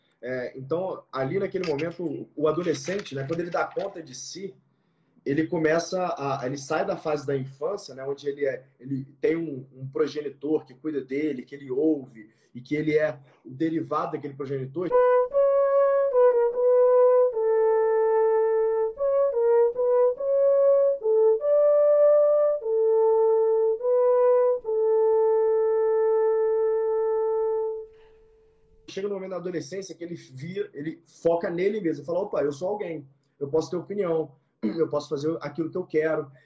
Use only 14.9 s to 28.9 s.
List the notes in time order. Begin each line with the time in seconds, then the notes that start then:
14.90 B4
15.31 C#5
16.12 B4
16.32 A#4
16.53 B4
17.32 A4
18.96 C#5
19.32 A#4
19.75 B4
20.17 C#5
21.01 A4
21.40 D5
22.61 A4
23.79 B4
24.64 A4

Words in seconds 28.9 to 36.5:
chega no momento da adolescência que ele vira, ele foca nele mesmo, fala, opa, eu sou alguém, eu posso ter opinião, eu posso fazer aquilo que eu quero.